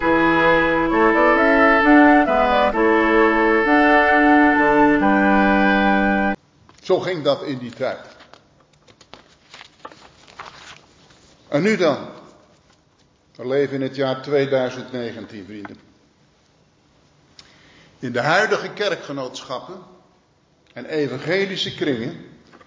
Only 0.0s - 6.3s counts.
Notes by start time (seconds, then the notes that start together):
0.00 E3 E4 G#4 B4
0.89 A3 A4 C#5
1.13 B3 D5
1.34 C#4 E5
1.82 D4 F#5
2.25 G#3 B3 B4 E5
2.50 D5
2.72 A3 E4 A4 C#5
3.64 D4 F#5
4.54 D3 A5
4.99 G3 B4 G5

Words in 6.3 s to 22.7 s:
Zo ging dat in die tijd. En nu dan? We leven in het jaar 2019, vrienden. In de huidige kerkgenootschappen en evangelische kringen